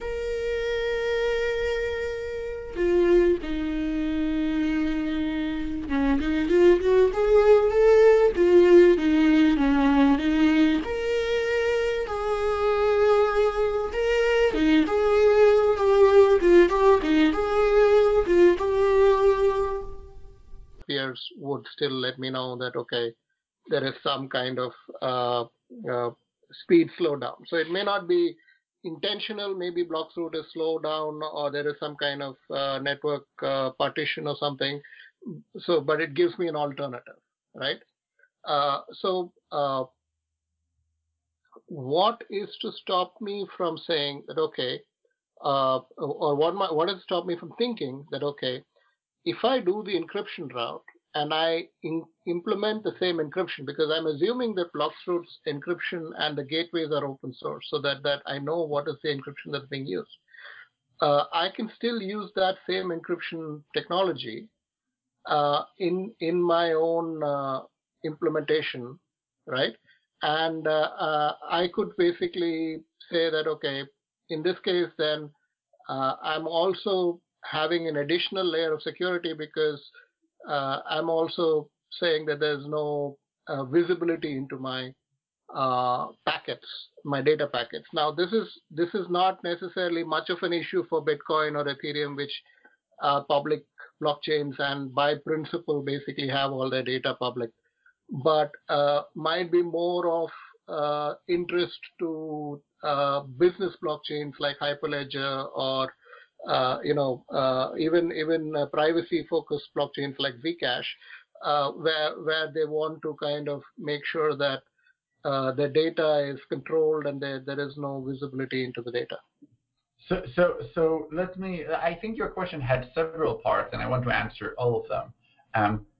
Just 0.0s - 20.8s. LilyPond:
\new Staff \with { instrumentName = "viola" } { \time 4/4 \tempo 4 = 97 ais'1~ | ais'8 f'4 dis'2~ dis'8~ | dis'4. cis'8 dis'8 f'8 fis'8 gis'8~ | gis'8 a'4 f'4 dis'4 cis'8~ |
cis'8 dis'4 ais'2 gis'8~ | gis'2~ gis'8 ais'4 dis'8 | gis'4. g'4 f'8 g'8 dis'8 | gis'4. f'8 g'2 | }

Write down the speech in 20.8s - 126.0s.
peers would still let me know that okay, there is some kind of uh, uh, speed slowdown. So it may not be intentional. Maybe Bloxroute is slow down, or there is some kind of uh, network partition or something. So, but it gives me an alternative, right? so what is to stop me from saying that okay, uh, or what has stopped me from thinking that okay, if I do the encryption route and I in, implement the same encryption because I'm assuming that Bloxroute's encryption and the gateways are open source, so that that I know what is the encryption that's being used. Uh, I can still use that same encryption technology uh, in in my own uh, implementation, right? And uh, uh, I could basically say that, okay, in this case, then uh, I'm also having an additional layer of security because I'm also saying that there's no visibility into my uh, packets, my data packets. Now, this is this is not necessarily much of an issue for Bitcoin or Ethereum, which are public blockchains and by principle basically have all their data public but uh, might be more of uh, interest to uh, business blockchains like Hyperledger or uh, you know uh, even even uh, privacy focused blockchains like Zcash, where where they want to kind of make sure that the data is controlled and there, there is no visibility into the data. So, so, so let me. I think your question had several parts, and I want to answer all of them. Um,